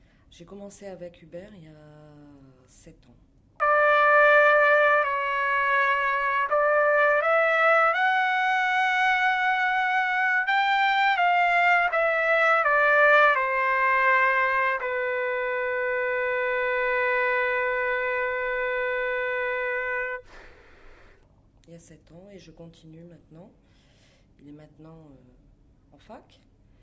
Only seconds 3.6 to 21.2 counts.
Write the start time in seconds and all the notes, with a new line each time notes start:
3.60 D5
5.03 C#5
6.49 D5
7.21 E5
7.94 F#5
10.47 G5
11.17 F5
11.91 E5
12.64 D5
13.35 C5
14.80 B4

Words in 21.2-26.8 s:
Il y a 7 ans et je continue maintenant. Il est maintenant euh, en fac.